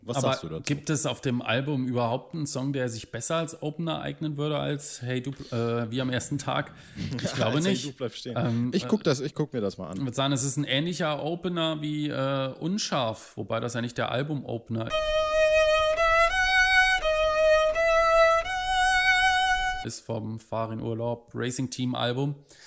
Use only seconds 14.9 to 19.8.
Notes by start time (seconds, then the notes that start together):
14.90 D#5
15.96 E5
16.29 F#5
17.01 D#5
17.74 E5
18.44 F#5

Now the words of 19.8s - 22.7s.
ist vom Farin Urlaub Racing Team Album.